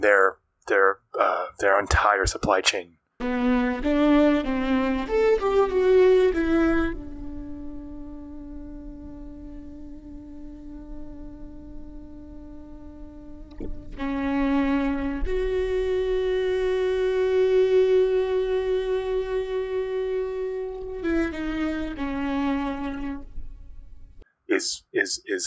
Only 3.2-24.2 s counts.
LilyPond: \new Staff \with { instrumentName = "viola" } { \time 4/4 \tempo 4 = 96 b4 d'4 c'4 a'8 g'8 | fis'4 e'4 d'2~ | d'1~ | d'1~ |
d'4~ d'16 cis'2 fis'8.~ | fis'1~ | fis'1~ | fis'8 e'8 dis'4 cis'2 | }